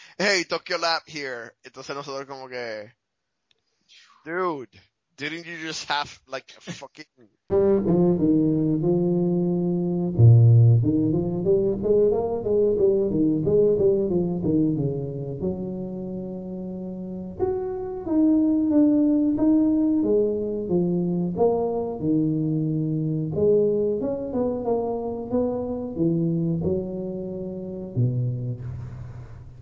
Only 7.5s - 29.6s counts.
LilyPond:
\new Staff \with { instrumentName = "tuba" } { \time 4/4 \tempo 4 = 91 g8 f8 dis4 f2 | ais,4 dis8 f8 g8 gis8 ais8 gis8 | g8 dis8 gis8 g8 f8 dis8 cis4 | fis2. fis'4 |
dis'4 d'4 dis'4 gis4 | f4 ais4 dis2 | gis4 cis'8 b8 ais4 b4 | e4 fis2 b,4 | }